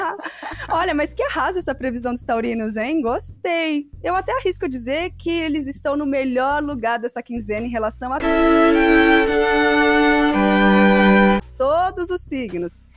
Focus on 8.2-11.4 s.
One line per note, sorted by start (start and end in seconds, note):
8.20 9.27 C#4
8.20 9.26 E4
8.20 10.33 A4
8.20 8.74 E5
8.74 9.26 G5
9.26 11.40 D4
9.26 10.33 D4
9.26 10.32 F#5
10.32 11.40 G3
10.32 11.40 B4
10.32 11.39 G5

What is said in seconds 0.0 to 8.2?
Olha, mas que arrasa essa previsão dos taurinos, hein? Gostei! Eu até arrisco dizer que eles estão no melhor lugar dessa quinzena em relação a